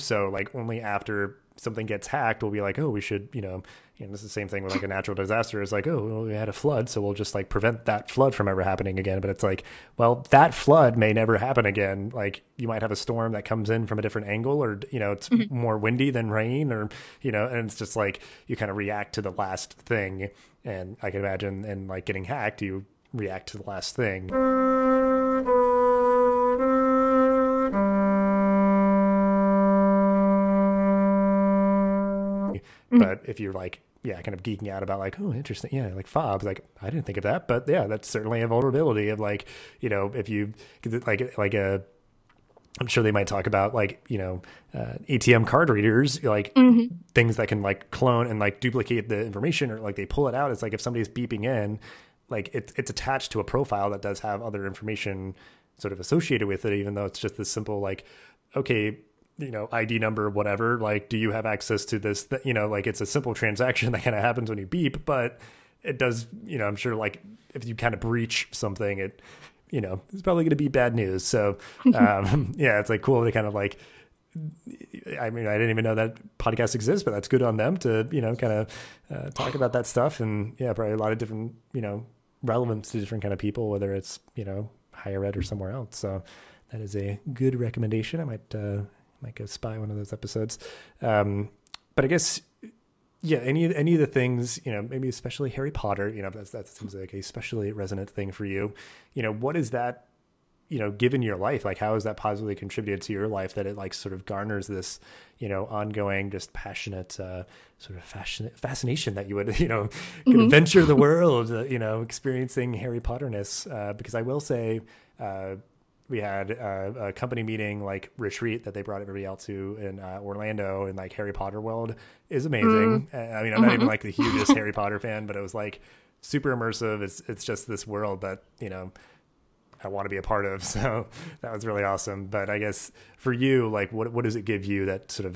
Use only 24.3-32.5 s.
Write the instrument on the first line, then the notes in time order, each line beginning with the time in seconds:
bassoon
24.30 C4
25.44 B3
26.57 C4
27.71 G3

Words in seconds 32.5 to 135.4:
Mm-hmm. But if you're like yeah, kind of geeking out about like, oh, interesting. Yeah, like fobs. Like I didn't think of that, but yeah, that's certainly a vulnerability of like, you know, if you like like a I'm sure they might talk about like you know uh, ATM card readers, like mm-hmm. things that can like clone and like duplicate the information, or like they pull it out. It's like if somebody's beeping in, like it's it's attached to a profile that does have other information sort of associated with it, even though it's just this simple like, okay, you know id number whatever like do you have access to this th- you know like it's a simple transaction that kind of happens when you beep but it does you know i'm sure like if you kind of breach something it you know it's probably going to be bad news so um yeah it's like cool to kind of like I mean, I didn't even know that podcast exists, but that's good on them to, you know, kind of uh, talk about that stuff. And yeah, probably a lot of different, you know, relevance to different kind of people, whether it's, you know, higher ed or somewhere else. So that is a good recommendation. I might uh, might go spy one of those episodes. Um, but I guess yeah, any any of the things, you know, maybe especially Harry Potter, you know, that's that seems like a especially resonant thing for you. You know, what is that, you know, given your life? Like how has that positively contributed to your life that it like sort of garners this, you know, ongoing, just passionate, uh, sort of fascin- fascination that you would, you know, mm-hmm. venture the world, uh, you know, experiencing Harry Potterness. Uh, because I will say, uh, we had a, a, company meeting like retreat that they brought everybody out to in uh, Orlando and like Harry Potter world is amazing. Mm. I mean, I'm not even mm-hmm. like the hugest Harry Potter fan, but it was like super immersive. It's it's just this world that you know I want to be a part of. So that was really awesome. But I guess for you, like, what what does it give you that sort of